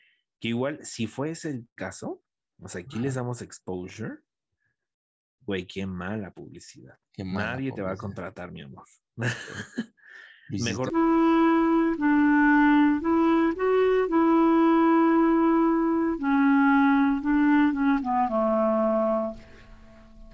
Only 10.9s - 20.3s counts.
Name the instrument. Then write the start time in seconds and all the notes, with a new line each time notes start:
clarinet
10.90 E4
11.97 D4
13.00 E4
13.56 F#4
14.08 E4
16.18 C#4
17.21 D4
17.72 C#4
18.02 B3
18.28 A3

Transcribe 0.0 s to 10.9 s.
Que igual, si fuese el caso, o sea, aquí les damos exposure, güey, qué mala publicidad. Qué mala Nadie te va a contratar, mi amor. Mejor